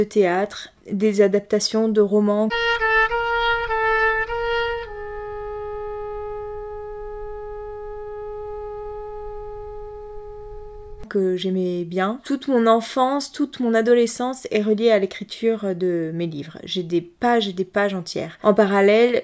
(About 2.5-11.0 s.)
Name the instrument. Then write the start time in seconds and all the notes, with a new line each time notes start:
oboe
2.50 A#4
2.79 A4
3.09 A#4
3.68 A4
4.27 A#4
4.86 G#4